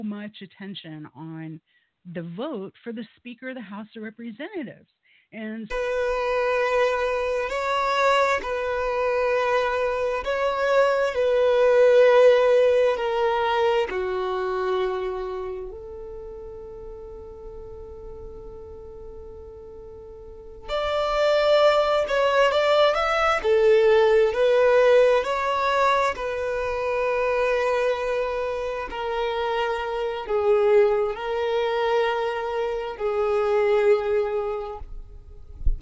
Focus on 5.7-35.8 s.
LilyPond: \new Staff \with { instrumentName = "violin" } { \time 4/4 \tempo 4 = 66 b'2 cis''4 b'4~ | b'4 cis''4 b'2 | ais'4 fis'2 a'4~ | a'1~ |
a'8 d''4. cis''8 d''8 e''8 a'8~ | a'8 b'4 cis''4 b'4.~ | b'4. ais'4. gis'4 | ais'2 gis'2 | }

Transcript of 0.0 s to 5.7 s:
much attention on the vote for the Speaker of the House of Representatives. And